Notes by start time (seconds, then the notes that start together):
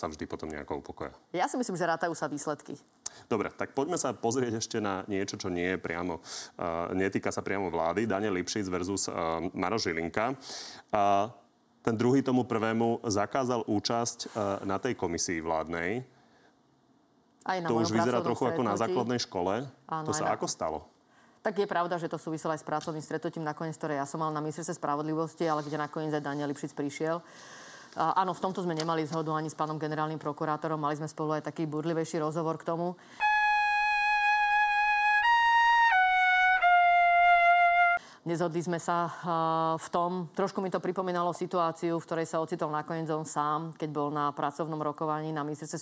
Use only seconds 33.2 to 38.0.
33.20 G#5
35.23 A#5
35.91 F#5
36.61 F5